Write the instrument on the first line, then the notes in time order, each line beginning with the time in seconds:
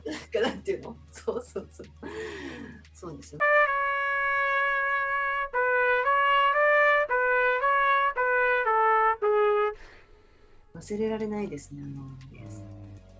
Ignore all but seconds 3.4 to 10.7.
trumpet
3.40 D5
3.66 C#5
5.53 B4
6.04 C#5
6.53 D5
7.09 B4
7.60 C#5
8.16 B4
8.65 A4
9.22 G#4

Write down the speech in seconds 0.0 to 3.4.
からっていうの。そうそうそう。そうですよ。